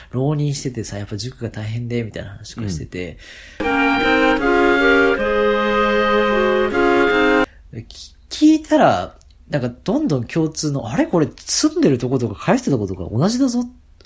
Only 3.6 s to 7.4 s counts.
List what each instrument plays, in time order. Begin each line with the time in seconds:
3.60 cello A#3, clarinet C#4 A#4, oboe G5
4.00 cello C4, clarinet D#4
4.37 cello C#4, clarinet F4 G#4, oboe F5
4.78 clarinet G4 A#4
5.16 cello G#3, clarinet G#4 C5, oboe D#5
6.31 clarinet F#4
6.70 cello C#4, clarinet F4 G#4, oboe F5
7.09 cello C4, clarinet D#4